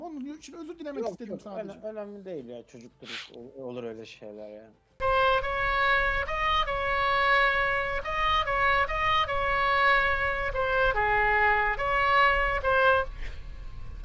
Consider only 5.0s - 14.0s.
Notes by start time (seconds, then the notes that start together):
5.00 C5
5.42 C#5
6.27 D#5
6.66 C#5
8.04 D#5
8.45 C#5
8.87 D#5
9.27 C#5
10.53 C5
10.94 G#4
11.77 C#5
12.63 C5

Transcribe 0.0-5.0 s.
Onun için özür dilemek Yok, istedim yok, sadece. öne- önemli değil ya çocuktur ol- olur öyle şeyler ya.